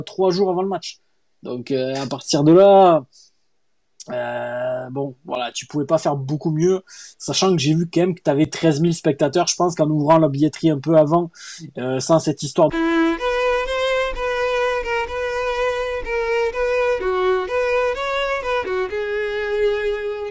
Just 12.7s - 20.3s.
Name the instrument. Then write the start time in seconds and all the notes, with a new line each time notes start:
violin
12.72 E4
13.18 B4
13.65 C5
14.15 B4
14.83 A#4
15.07 B4
16.04 A#4
16.52 B4
17.00 F#4
17.48 B4
17.94 C#5
18.42 B4
18.65 F#4
18.90 G#4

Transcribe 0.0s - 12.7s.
trois jours avant le match. Donc à partir de là, euh, bon, voilà, tu pouvais pas faire beaucoup mieux, sachant que j'ai vu quand même que tu avais 13 000 spectateurs. Je pense qu'en ouvrant la billetterie un peu avant, euh, sans cette histoire